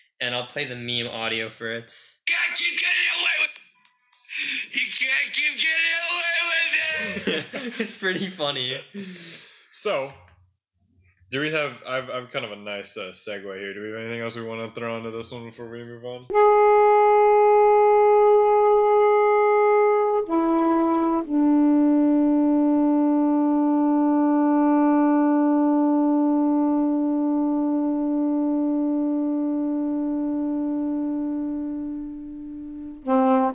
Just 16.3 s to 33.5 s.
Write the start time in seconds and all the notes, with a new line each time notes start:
16.30 G#4
20.24 E4
21.24 D4
33.03 C4